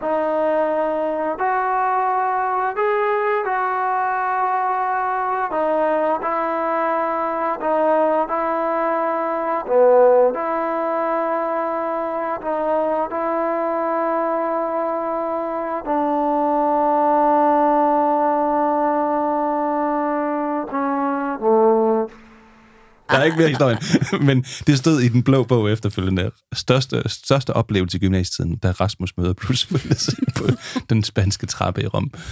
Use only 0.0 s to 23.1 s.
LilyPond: \new Staff \with { instrumentName = "trombone" } { \time 4/4 \tempo 4 = 87 dis'2 fis'2 | gis'4 fis'2. | dis'4 e'2 dis'4 | e'2 b4 e'4~ |
e'2 dis'4 e'4~ | e'2. d'4~ | d'1~ | d'2 cis'4 a4 | }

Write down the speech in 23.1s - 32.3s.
Der er ikke mere historien. Men det stod i den blå bog efterfølgende. Største, største oplevelse i gymnasietiden, da Rasmus møder Bruce Willis på den spanske trappe i Rom.